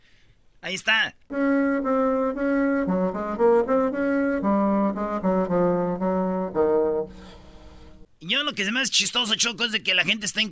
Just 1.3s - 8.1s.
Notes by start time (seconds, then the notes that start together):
1.30 C#4
1.82 C4
2.34 C#4
2.86 F#3
3.13 G#3
3.37 A#3
3.66 C4
3.91 C#4
4.42 G3
4.94 G#3
5.22 F#3
5.48 F3
5.99 F#3
6.53 D#3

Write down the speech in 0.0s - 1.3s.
Ahí está.